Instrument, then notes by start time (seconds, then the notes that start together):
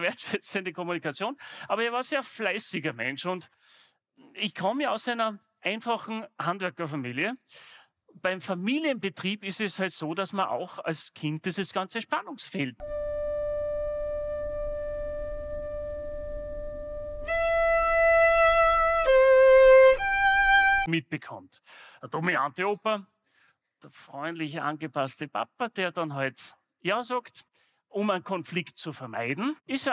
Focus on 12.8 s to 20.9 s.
violin
12.80 D5
17.27 E5
19.06 C5
19.98 G5